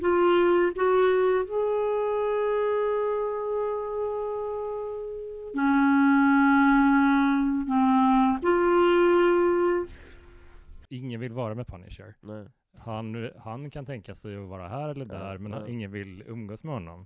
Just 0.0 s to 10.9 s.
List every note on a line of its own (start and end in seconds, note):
0.00 0.71 F4
0.75 1.44 F#4
1.44 5.54 G#4
5.54 7.66 C#4
7.66 8.38 C4
8.42 9.85 F4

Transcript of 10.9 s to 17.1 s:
Ingen vill vara med Punisher. Nej, Han, han kan tänka sig att vara här eller Ja, där, men han, ja. ingen vill umgås med honom.